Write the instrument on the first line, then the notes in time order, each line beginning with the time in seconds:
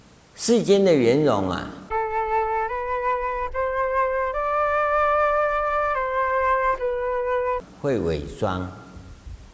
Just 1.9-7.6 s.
flute
1.90 A4
2.68 B4
3.53 C5
4.33 D5
5.94 C5
6.78 B4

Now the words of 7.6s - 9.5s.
会伪装，